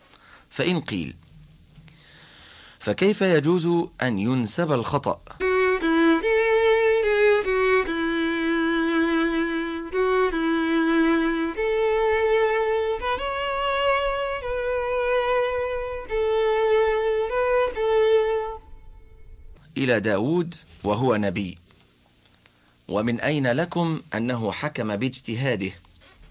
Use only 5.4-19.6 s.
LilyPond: \new Staff \with { instrumentName = "violin" } { \time 4/4 \tempo 4 = 146 fis'4 e'4 a'2 | gis'4 fis'4 e'2~ | e'2. fis'4 | e'2. a'4~ |
a'2~ a'8 b'8 cis''4~ | cis''2 b'2~ | b'2 a'2~ | a'4 b'4 a'2 | }